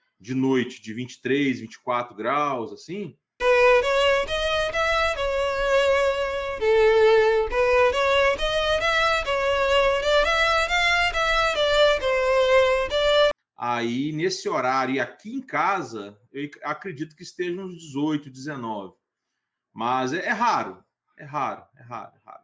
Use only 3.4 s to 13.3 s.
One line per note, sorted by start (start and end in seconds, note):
3.40 3.82 B4
3.82 4.26 C#5
4.27 4.71 D#5
4.72 5.16 E5
5.16 6.59 C#5
6.59 7.48 A4
7.50 7.92 B4
7.92 8.36 C#5
8.38 8.80 D#5
8.80 9.24 E5
9.25 10.02 C#5
10.02 10.24 D5
10.24 10.68 E5
10.68 11.12 F5
11.13 11.55 E5
11.55 11.99 D5
12.00 12.89 C5
12.90 13.31 D5